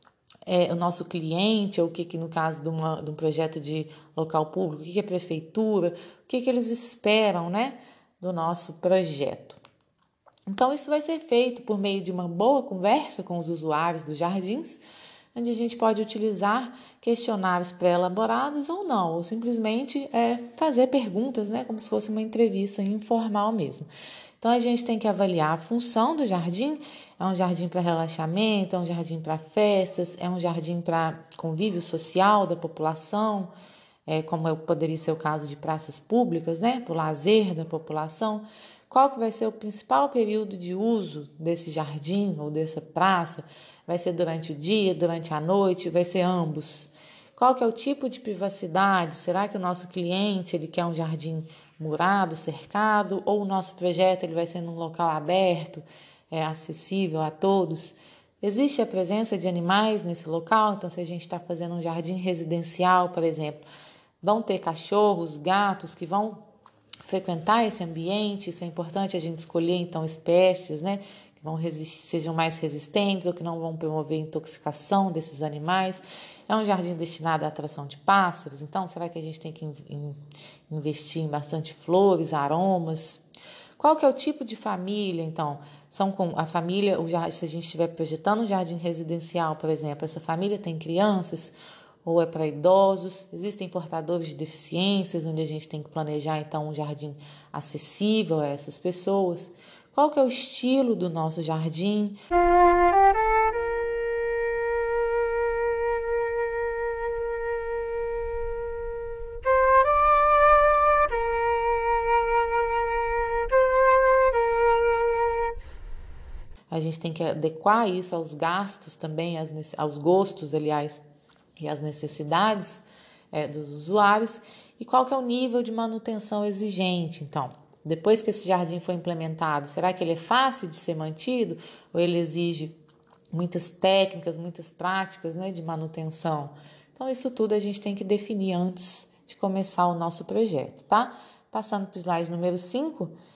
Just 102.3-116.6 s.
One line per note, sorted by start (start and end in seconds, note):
102.30 102.92 F4
102.92 103.12 G4
103.13 103.51 A4
103.51 109.41 A#4
109.44 109.84 C5
109.84 111.08 D5
111.10 113.48 A#4
113.50 114.32 C5
114.32 115.56 A#4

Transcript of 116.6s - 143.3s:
A gente tem que adequar isso aos gastos também, aos gostos, aliás, e às necessidades é, dos usuários. E qual que é o nível de manutenção exigente? Então, depois que esse jardim foi implementado, será que ele é fácil de ser mantido ou ele exige muitas técnicas, muitas práticas né, de manutenção. Então, isso tudo a gente tem que definir antes de começar o nosso projeto, tá? Passando para o slide número 5,